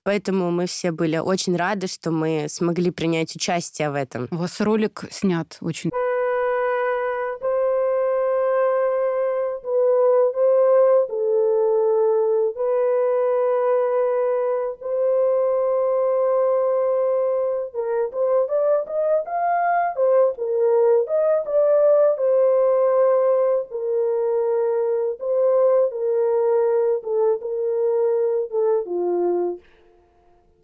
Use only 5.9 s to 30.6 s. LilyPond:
\new Staff \with { instrumentName = "horn" } { \time 4/4 \tempo 4 = 81 b'2 c''2~ | c''4 b'4 c''4 a'4~ | a'4 b'2. | c''1 |
ais'8 c''8 d''8 dis''8 f''4 c''8 ais'8~ | ais'8 dis''8 d''4 c''2 | ais'2 c''4 ais'4~ | ais'8 a'8 ais'4. a'8 f'4 | }